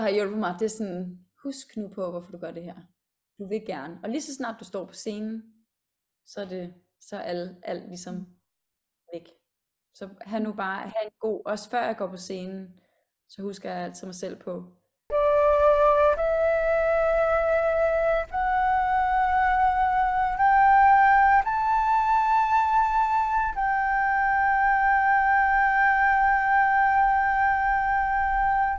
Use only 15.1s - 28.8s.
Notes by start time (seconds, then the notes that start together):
15.10 D5
16.16 E5
18.31 F#5
20.37 G5
21.44 A5
23.54 G5